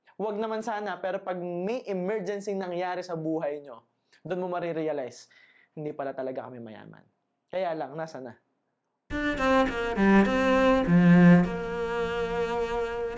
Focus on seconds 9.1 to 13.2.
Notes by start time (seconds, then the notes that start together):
9.10 D4
9.38 C4
9.68 A#3
9.96 G3
10.25 C4
10.86 F3
11.44 A#3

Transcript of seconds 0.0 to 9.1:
Huwag naman sana, pero pag may emergency nangyari sa buhay nyo, doon mo marirealize, hindi pala talaga kami mayaman. Kaya lang, nasa na?